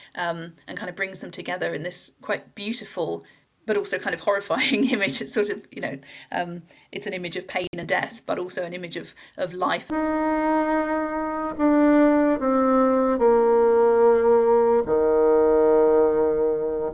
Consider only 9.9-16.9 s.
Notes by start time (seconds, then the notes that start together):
9.90 D#4
11.57 D4
12.39 C4
13.18 A#3
14.86 D#3